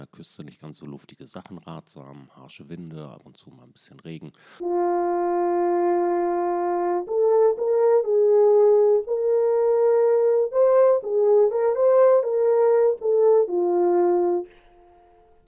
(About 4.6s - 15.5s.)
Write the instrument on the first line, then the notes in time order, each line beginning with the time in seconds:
horn
4.60 F4
7.07 A4
7.58 A#4
8.04 G#4
9.07 A#4
10.52 C5
11.03 G#4
11.51 A#4
11.75 C5
12.23 A#4
13.01 A4
13.47 F4